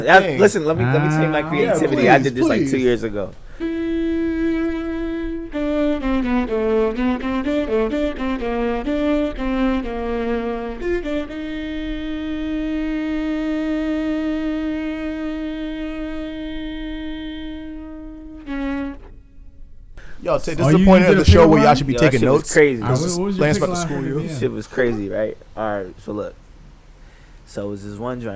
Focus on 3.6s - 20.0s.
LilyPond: \new Staff \with { instrumentName = "viola" } { \time 4/4 \tempo 4 = 125 e'1 | d'4 c'8 b8 a4 b8 c'8 | d'8 a8 d'8 c'8 ais4 d'4 | c'4 ais2 f'8 d'8 |
dis'1~ | dis'1~ | dis'1~ | dis'2. cis'4 | }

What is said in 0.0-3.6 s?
the That- thing. listen, let me let me take my Ah. creativity. Yeah, I did this like two years ago.